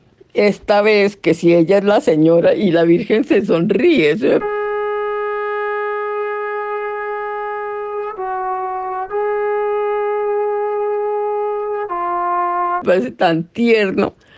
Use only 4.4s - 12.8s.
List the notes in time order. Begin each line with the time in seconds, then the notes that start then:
4.40 G#4
8.17 F#4
9.09 G#4
11.88 F4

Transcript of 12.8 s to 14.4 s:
parece tan tierno.